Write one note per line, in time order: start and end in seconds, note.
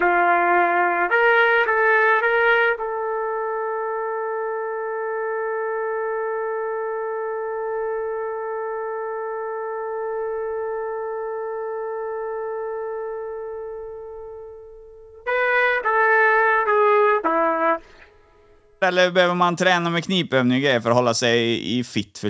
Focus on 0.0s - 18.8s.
0.00 1.10 F4
1.10 1.65 A#4
1.66 2.21 A4
2.21 2.77 A#4
2.78 15.26 A4
15.26 15.81 B4
15.84 16.66 A4
16.66 17.21 G#4
17.24 17.80 E4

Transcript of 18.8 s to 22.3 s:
Eller behöver man träna med knipövningar och grejer för att hålla sig i fit för